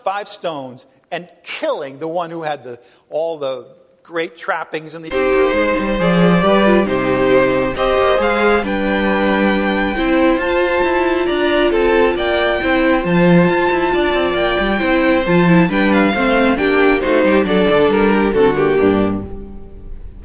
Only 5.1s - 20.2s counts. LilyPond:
<<
  \new Staff \with { instrumentName = "violin" } { \time 4/4 \tempo 4 = 136 c''2 d''2 | c''2 dis''4 f''4 | g''1 | a''2 ais''4 a''4 |
g''2 a''2~ | a''4 g''2 a''4 | g''8 f''4. g''4 c''4 | d''4 ais'4 a'8 g'4. | }
  \new Staff \with { instrumentName = "violin" } { \time 4/4 g'4 c''2 b'4 | g'2 c''2 | b'2. c''4~ | c''2 d''4 a'4 |
d''4 c''2. | d''2 c''2 | b'4 c''4 g'4 fis'8 g'8 | a'4. g'8 fis'4 d'4 | }
  \new Staff \with { instrumentName = "viola" } { \time 4/4 dis'2 gis'4 g'8 f'8 | dis'2 g'4 gis'4 | d'2. e'4 | f'1~ |
f'4 e'4 f'2~ | f'2 e'4 f'8 e'8 | d'4 c'4 d'4 dis'4 | d'2 c'8 ais4. | }
  \new Staff \with { instrumentName = "cello" } { \time 4/4 c'8 ais8 gis8 g8 f4 g4 | c2 c'8 ais8 gis4 | g2. c'4 | f'4 e'4 d'4 c'4 |
ais4 c'4 f4 f'8 e'8 | d'8 c'8 ais8 g8 c'4 f4 | g4 a4 ais4 a8 g8 | fis8 d8 g4 d4 g,4 | }
>>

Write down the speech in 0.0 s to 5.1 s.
five stones and killing the one who had the, all the great trappings and the